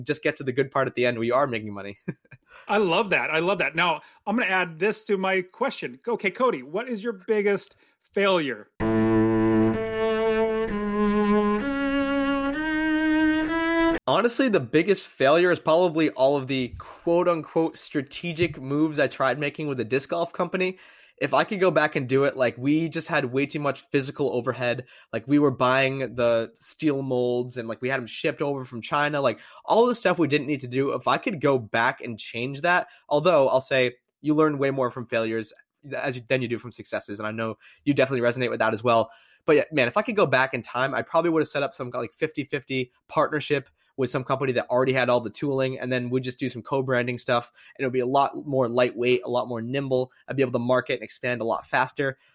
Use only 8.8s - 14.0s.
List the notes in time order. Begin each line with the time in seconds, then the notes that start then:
8.80 A2
9.74 A3
10.70 G#3
11.60 C#4
12.53 D#4
13.47 E4